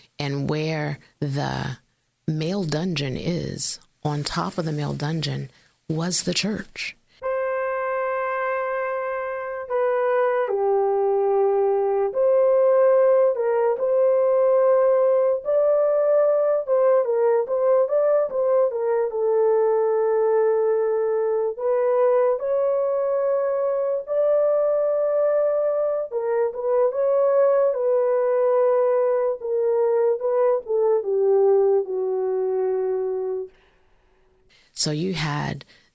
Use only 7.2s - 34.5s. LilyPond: \new Staff \with { instrumentName = "horn" } { \time 4/4 \tempo 4 = 73 c''2. b'4 | g'2 c''4. ais'8 | c''2 d''4. c''8 | ais'8 c''8 d''8 c''8 ais'8 a'4.~ |
a'4. b'4 cis''4.~ | cis''8 d''2~ d''8 ais'8 b'8 | cis''4 b'2 ais'4 | b'8 a'8 g'4 fis'2 | }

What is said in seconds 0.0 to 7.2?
and where the male dungeon is. On top of the male dungeon was the church.